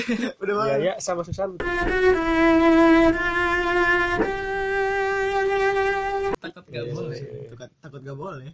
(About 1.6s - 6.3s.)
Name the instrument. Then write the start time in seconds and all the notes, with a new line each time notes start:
cello
1.60 F4
1.89 F#4
2.14 E4
3.13 F4
4.22 G4